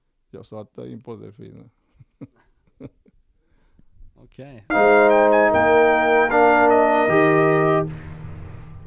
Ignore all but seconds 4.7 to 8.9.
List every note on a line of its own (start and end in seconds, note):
4.70 5.53 G#3
4.70 6.28 D#4
4.70 5.51 C5
4.70 5.09 F5
5.09 5.29 G5
5.31 5.50 G#5
5.51 7.07 A#3
5.51 7.84 A#4
5.51 6.30 G5
6.30 7.08 D4
6.30 6.69 F5
6.69 7.86 D#5
7.07 7.85 D#3
7.07 7.86 G4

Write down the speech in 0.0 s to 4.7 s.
jag satt där in på Delfinen. Okej,